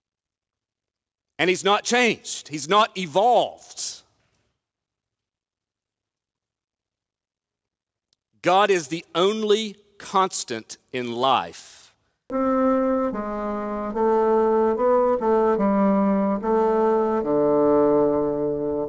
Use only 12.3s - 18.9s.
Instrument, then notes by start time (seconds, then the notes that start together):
bassoon
12.30 C4
13.11 G#3
13.93 A3
14.76 B3
15.20 A3
15.57 G3
16.41 A3
17.23 D3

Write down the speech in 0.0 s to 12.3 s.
And He's not changed, He's not evolved. God is the only constant in life.